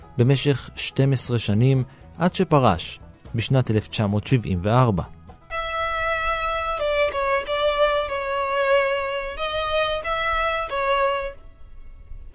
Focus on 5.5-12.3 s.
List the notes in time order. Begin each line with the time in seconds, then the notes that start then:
5.50 E5
6.79 D5
7.12 C#5
7.46 D5
8.08 C#5
9.37 D#5
10.04 E5
10.69 C#5